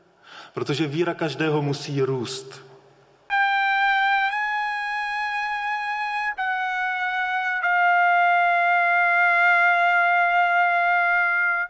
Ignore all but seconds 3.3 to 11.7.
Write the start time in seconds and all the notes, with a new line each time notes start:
3.30 G5
4.30 G#5
6.36 F#5
7.62 F5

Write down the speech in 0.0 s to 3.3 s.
Protože víra každého musí růst.